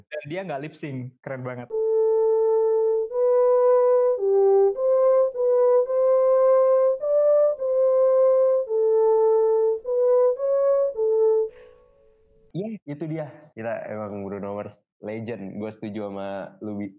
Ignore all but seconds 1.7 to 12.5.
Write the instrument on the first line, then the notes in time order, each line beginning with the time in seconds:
horn
1.70 A4
3.10 B4
4.17 G4
4.75 C5
5.34 B4
5.85 C5
7.00 D5
7.58 C5
8.67 A4
9.84 B4
10.36 C#5
10.94 A4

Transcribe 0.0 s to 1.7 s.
Dan dia nggak lip sync keren banget.